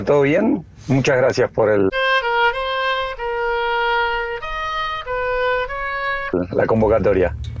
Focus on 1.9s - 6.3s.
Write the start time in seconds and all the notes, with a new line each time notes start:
1.91 C5
2.22 A#4
2.52 C5
3.18 A#4
4.41 D#5
5.06 B4
5.68 C#5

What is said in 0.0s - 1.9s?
¿Todo bien? Muchas gracias por